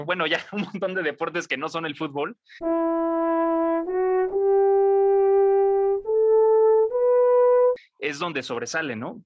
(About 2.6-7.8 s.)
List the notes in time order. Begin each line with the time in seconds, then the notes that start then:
2.61 E4
3.85 F#4
4.31 G4
6.04 A4
6.90 B4